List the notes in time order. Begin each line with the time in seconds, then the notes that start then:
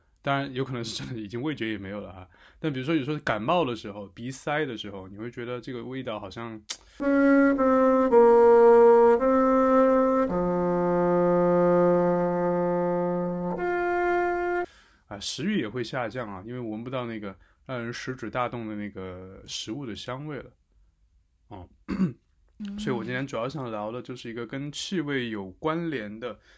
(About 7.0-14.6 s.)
7.00 C#4
7.57 C4
8.10 A#3
9.18 C4
10.28 F3
13.56 F4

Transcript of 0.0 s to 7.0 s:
当然，有可能是真的已经味觉也没有了啊。但比如说，有时候感冒的时候、鼻塞的时候，你会觉得这个味道好像